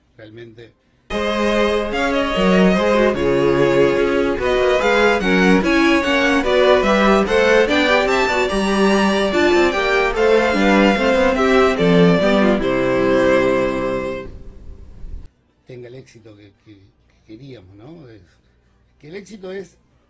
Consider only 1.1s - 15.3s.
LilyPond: <<
  \new Staff \with { instrumentName = "violin" } { \time 4/4 \tempo 4 = 146 dis''2 f''8 dis''4.~ | dis''4 cis''2. | dis''4 f''4 fis''4 gis''4 | fis''4 d''4 e''4 fis''4 |
g''4 a''4 ais''2 | a''4 g''4 f''2~ | f''4 e''4 d''2 | c''1 | }
  \new Staff \with { instrumentName = "violin" } { \time 4/4 c''2 cis''2 | c''4 gis'2. | b'2 ais'4 cis''4~ | cis''4 b'2 c''4 |
d''4 e''8 d''2~ d''8~ | d''2 c''4 b'4 | c''4 g'4 a'4 g'8 f'8 | e'1 | }
  \new Staff \with { instrumentName = "viola" } { \time 4/4 gis'2. ais'4 | gis'8 fis'8 f'2. | fis'4 gis'4 cis'4 e'4 | cis'4 fis'4 g'4 a'4 |
d'8 g'4 fis'8 g'2 | f'4 g'4 a'4 d'4 | c'2. b4 | g1 | }
  \new Staff \with { instrumentName = "cello" } { \time 4/4 gis2 cis'4 fis4 | gis4 cis2 cis'4 | b8 ais8 gis4 fis4 cis'4 | ais4 b4 g4 a4 |
b4 c'8 b8 g2 | d'8 c'8 ais4 a4 g4 | a8 b8 c'4 f4 g4 | c1 | }
>>